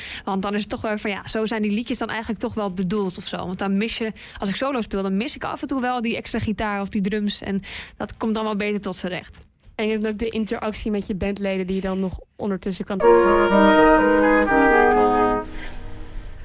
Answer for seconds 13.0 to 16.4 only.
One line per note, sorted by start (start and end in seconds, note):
13.00 13.23 A#3
13.00 13.51 F4
13.00 14.21 A#4
13.00 13.49 C#5
13.23 13.48 G#3
13.48 13.73 G3
13.48 14.48 D#4
13.48 13.98 D#5
13.75 13.99 D#3
13.98 14.47 G#3
13.98 14.47 B4
14.21 14.45 G#4
14.45 14.93 D#3
14.45 14.68 C#4
14.45 14.94 G4
14.45 14.70 A#4
14.68 15.41 B3
14.68 15.43 G#4
14.93 15.42 G#2
14.93 15.45 D#4